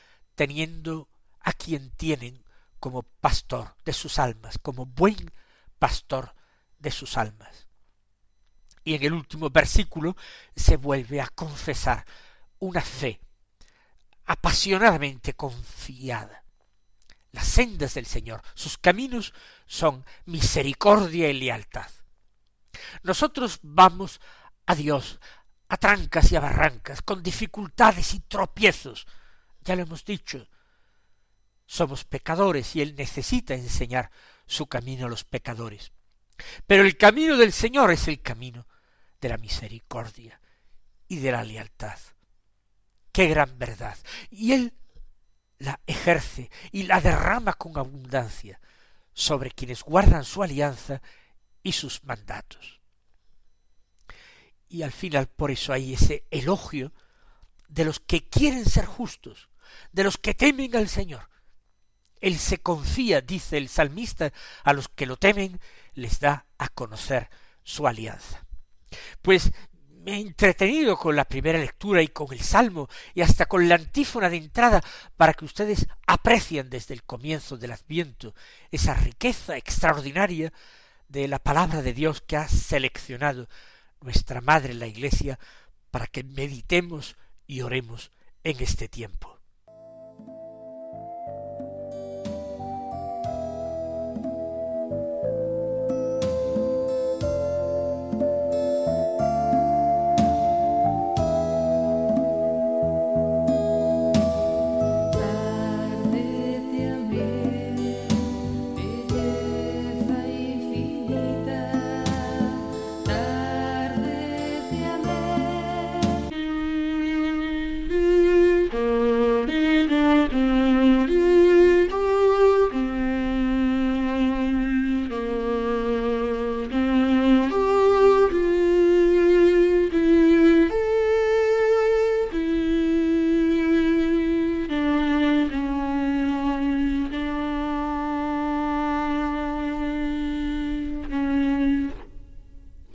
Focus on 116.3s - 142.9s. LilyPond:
\new Staff \with { instrumentName = "viola" } { \time 4/4 \tempo 4 = 75 dis'2 f'4 ais4 | dis'8 d'8 c'4 f'4 g'4 | c'2. ais4~ | ais4 c'4 g'4 f'4~ |
f'4 e'4 a'2 | e'2. d'4 | cis'2 d'2~ | d'2. cis'4 | }